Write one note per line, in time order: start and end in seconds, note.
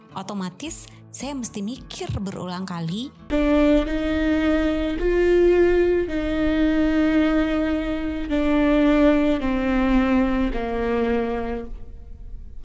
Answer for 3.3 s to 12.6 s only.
3.30 3.86 D4
3.86 4.97 D#4
4.99 6.08 F4
6.08 8.29 D#4
8.29 9.40 D4
9.40 10.51 C4
10.53 11.64 A#3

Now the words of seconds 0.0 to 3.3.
otomatis saya mesti mikir berulang kali